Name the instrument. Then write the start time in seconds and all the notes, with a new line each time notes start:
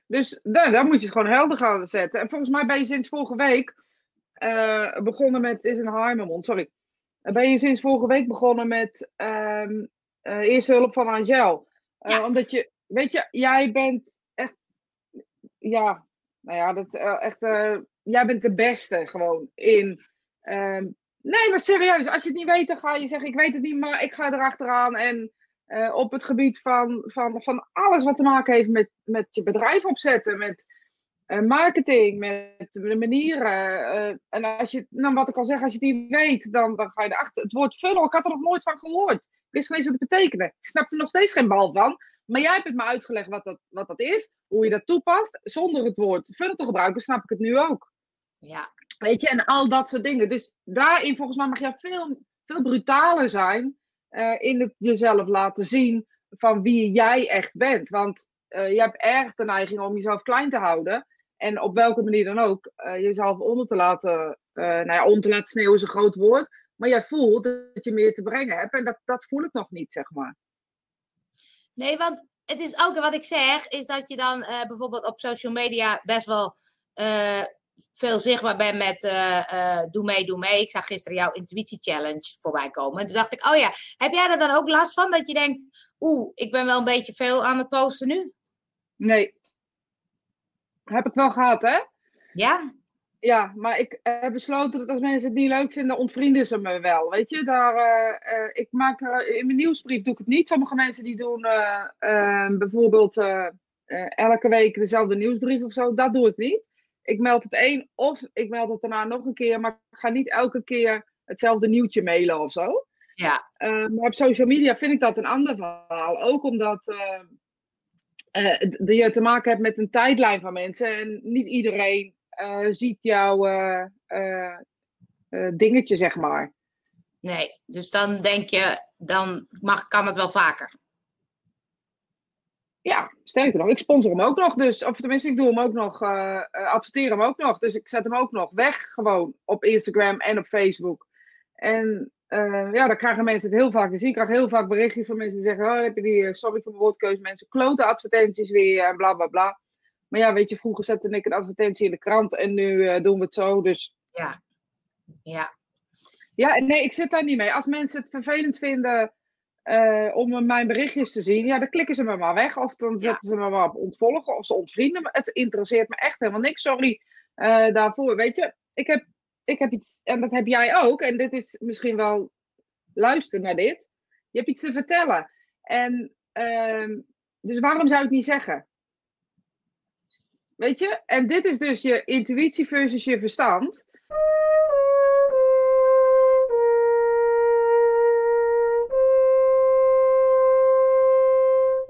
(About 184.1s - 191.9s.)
horn
184.10 D#5
184.69 C#5
185.30 C5
186.49 A#4
188.90 C5